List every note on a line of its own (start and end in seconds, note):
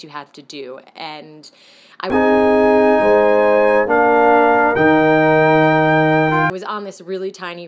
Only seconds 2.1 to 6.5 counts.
2.10 2.98 C4
2.10 3.87 D#4
2.10 3.00 G#4
2.10 3.87 G#5
2.99 3.86 G#3
2.99 3.89 C5
3.86 4.74 A#3
3.86 4.75 D4
3.86 6.50 A#4
3.86 4.75 F5
4.75 6.50 D#3
4.75 6.30 D#4
4.75 6.50 G5
6.31 6.50 F4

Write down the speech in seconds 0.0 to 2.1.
you have to do. And I